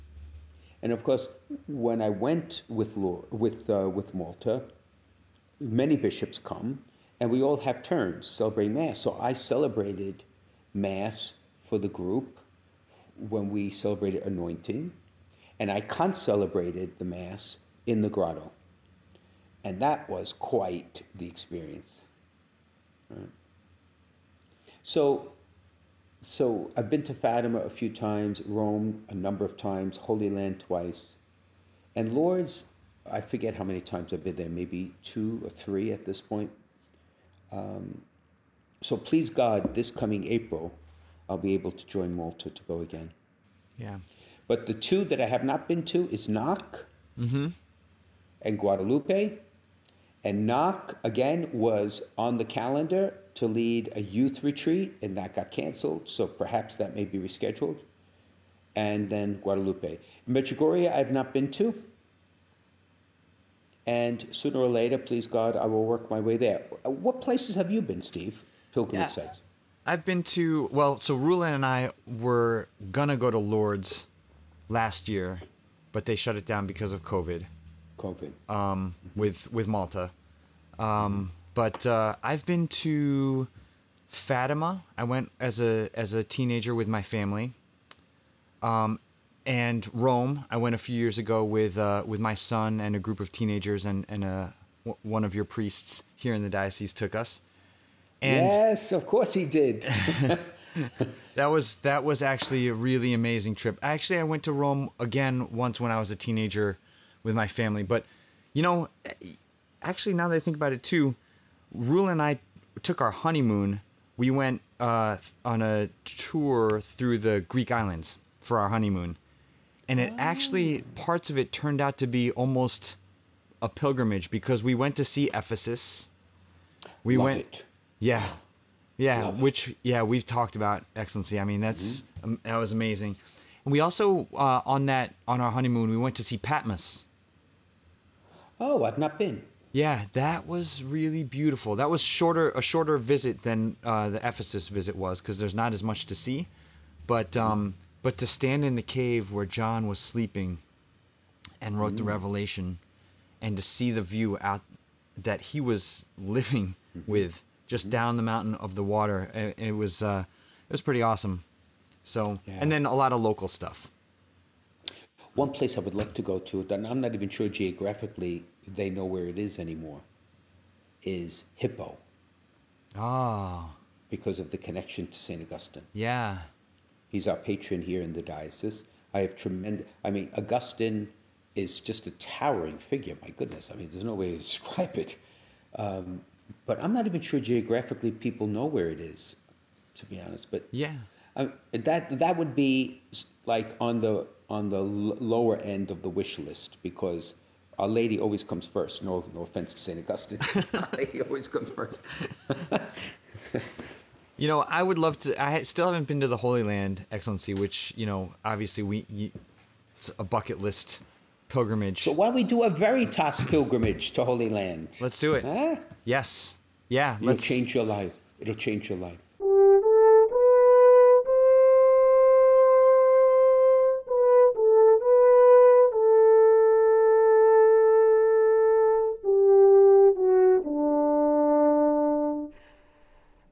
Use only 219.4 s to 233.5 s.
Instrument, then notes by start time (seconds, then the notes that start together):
horn
219.40 G4
219.82 A4
220.31 B4
221.25 C5
224.07 B4
224.55 A4
225.00 B4
225.92 A4
229.23 G4
230.15 F#4
230.64 D4